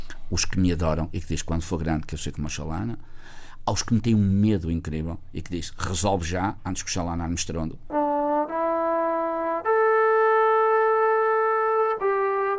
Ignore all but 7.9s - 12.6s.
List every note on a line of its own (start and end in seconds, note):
7.90 8.48 D4
8.48 9.64 E4
9.64 11.97 A4
12.00 12.58 G4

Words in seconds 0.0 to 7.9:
os que me adoram e que diz quando for grande que eu sei como a Xalana, aos que me têm um medo incrível e que diz resolve já antes que o Xalana me estrondo.